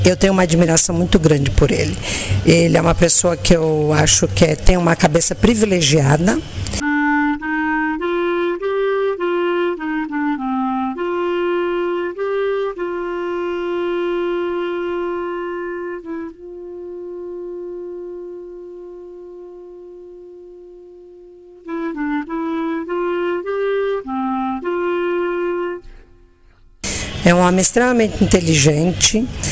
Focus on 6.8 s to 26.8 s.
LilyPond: \new Staff \with { instrumentName = "clarinet" } { \time 4/4 \tempo 4 = 101 d'4 dis'4 f'4 g'4 | f'4 dis'8 d'8 c'4 f'4~ | f'4 g'4 f'2~ | f'2.~ f'8 e'8 |
f'1~ | f'1~ | f'4 e'8 d'8 e'4 f'4 | g'4 c'4 f'2 | }